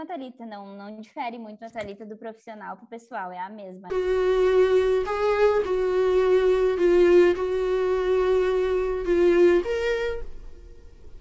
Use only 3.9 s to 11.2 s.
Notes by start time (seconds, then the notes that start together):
3.90 F#4
5.06 G#4
5.64 F#4
6.78 F4
7.35 F#4
9.05 F4
9.64 A#4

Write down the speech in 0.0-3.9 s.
Thalita, não, não difere muito a Thalita do profissional para o pessoal, é a mesma,